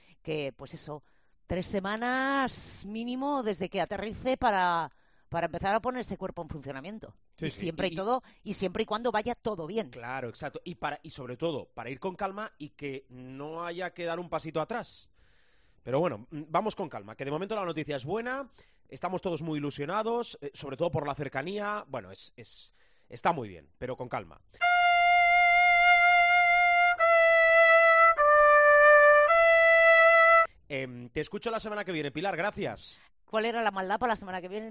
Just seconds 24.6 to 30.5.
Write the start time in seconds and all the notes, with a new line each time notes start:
24.61 F5
26.99 E5
28.17 D5
29.27 E5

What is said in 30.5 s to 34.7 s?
Em, te escucho la semana que viene, Pilar, gracias. ¿Cuál era la maldad para la semana que viene?